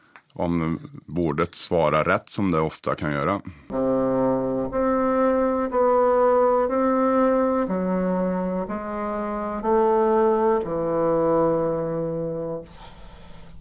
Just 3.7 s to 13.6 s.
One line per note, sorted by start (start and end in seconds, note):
3.70 4.68 C3
4.71 5.69 C4
5.70 6.68 B3
6.68 7.67 C4
7.67 8.66 F#3
8.68 9.62 G#3
9.62 10.60 A3
10.64 12.61 E3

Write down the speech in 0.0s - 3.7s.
om bordet svarar rätt som det ofta kan göra.